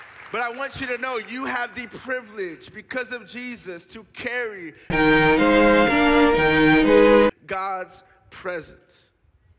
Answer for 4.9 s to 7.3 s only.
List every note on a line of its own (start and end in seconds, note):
4.90 5.38 D#3
4.90 5.88 D#4
4.90 5.38 A#4
4.90 5.37 G5
5.37 5.86 G#3
5.37 5.87 C5
5.37 6.33 F5
5.87 6.37 A#3
5.87 6.32 D4
5.87 6.84 A#4
6.32 6.83 D#3
6.32 7.29 D#4
6.32 6.84 G5
6.83 7.30 G#3
6.83 7.30 G#4
6.83 7.30 B4